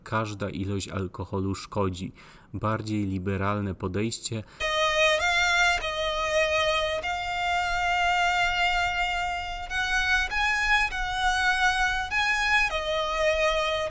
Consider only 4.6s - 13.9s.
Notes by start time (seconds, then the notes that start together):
4.60 D#5
5.19 F5
5.81 D#5
7.02 F5
9.69 F#5
10.30 G#5
10.90 F#5
12.10 G#5
12.70 D#5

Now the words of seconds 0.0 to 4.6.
każda ilość alkoholu szkodzi. Bardziej liberalne podejście